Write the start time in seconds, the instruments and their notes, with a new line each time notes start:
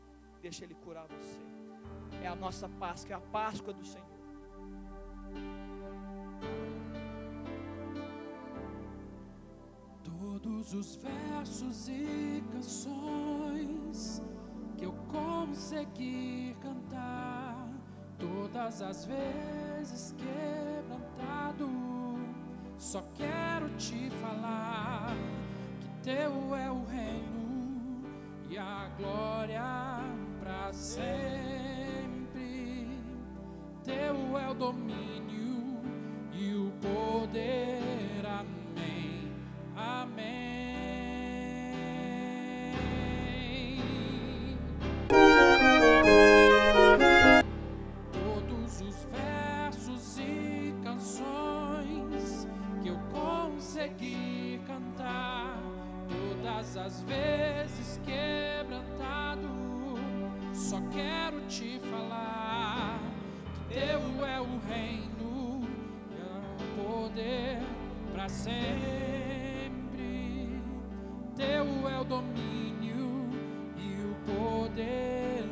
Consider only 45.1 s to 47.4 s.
45.10 tuba D#4, horn G4, oboe A#4, violin G5
45.35 tuba C#4, horn F4
45.59 tuba C4, horn D#4, oboe D#5
45.79 tuba A#3, oboe C#5
46.02 tuba G#3, oboe C5, violin G#5
46.49 horn G#4, violin D#5
46.73 horn F#4, oboe A#4
46.97 tuba C#4, horn F4, oboe G#4, violin F5
47.21 tuba C4, horn D#4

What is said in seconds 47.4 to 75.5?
Cantar, todas as vezes quebrantado, só quero te falar que teu é o reino e o poder para sempre. Teu é o domínio e o poder.